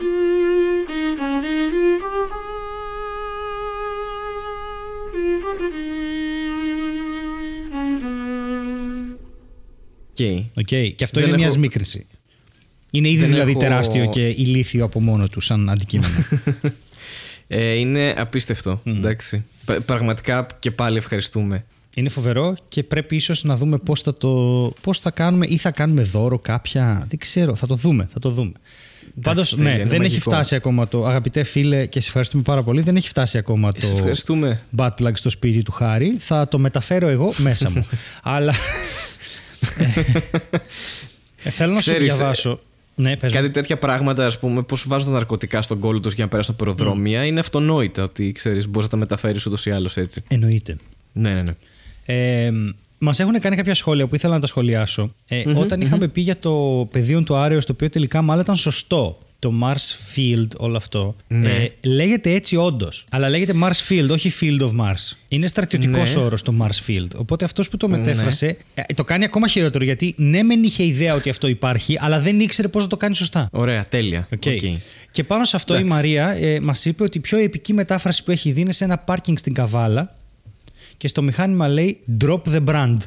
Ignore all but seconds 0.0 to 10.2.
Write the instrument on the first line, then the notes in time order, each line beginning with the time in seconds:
viola
0.00 F4
0.88 D#4
1.17 C#4
1.42 D#4
1.71 F4
2.01 G4
2.30 G#4
5.13 F4
5.42 G4
5.59 F4
5.71 D#4
7.71 C#4
8.01 B3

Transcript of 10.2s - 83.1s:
Okay. Και αυτό Δεν είναι μια έχω- σμίκρινση. Είναι ήδη Δεν δηλαδή έχω- τεράστιο και ηλίθιο από μόνο του σαν αντικείμενο. Ε, είναι απίστευτο. Εντάξει. Πα- Πραγματικά και πάλι ευχαριστούμε. είναι φοβερό και πρέπει ίσως να δούμε πώς θα, το, πώς θα κάνουμε ή θα κάνουμε δώρο κάποια. Δεν ξέρω, θα το δούμε. Θα το δούμε. Πάντως, τέλεια, ναι, είναι δεν έχει μαγικό. φτάσει ακόμα το. Αγαπητέ φίλε, και σε ευχαριστούμε πάρα πολύ, δεν έχει φτάσει ακόμα Σε το ευχαριστούμε. bad plug στο σπίτι του Χάρη. Θα το μεταφέρω εγώ μέσα μου. Αλλά. Ε, θέλω να σου Ξέρεις, διαβάσω. Ναι, πες μου. Κάτι τέτοια πράγματα, ας πούμε, πώς βάζουν τα ναρκωτικά στον κώλο τους για να περάσουν από αεροδρόμια, είναι αυτονόητα ότι ξέρεις, μπορείς να τα μεταφέρεις ούτως ή άλλως έτσι. Εννοείται. Ναι, ναι, ναι. Ε, Μας έχουν κάνει κάποια σχόλια που ήθελα να τα σχολιάσω. Ε, όταν είχαμε πει για το Πεδίο του Άρεως, το οποίο τελικά μάλλον ήταν σωστό. Το Mars Field, όλο αυτό. Ναι. Ε, λέγεται έτσι όντως. Αλλά λέγεται Mars Field, όχι Field of Mars. Είναι στρατιωτικός Ναι. όρος το Mars Field. Οπότε αυτός που το μετέφρασε ε, το κάνει ακόμα χειρότερο γιατί ναι, μεν είχε ιδέα ότι αυτό υπάρχει, αλλά δεν ήξερε πώς να το κάνει σωστά. Ωραία, τέλεια. OK. OK. Και πάνω σε αυτό Εντάξει. η Μαρία ε, μας είπε ότι η πιο επική μετάφραση που έχει δει είναι σε ένα πάρκινγκ στην Καβάλα και στο μηχάνημα λέει drop the brand.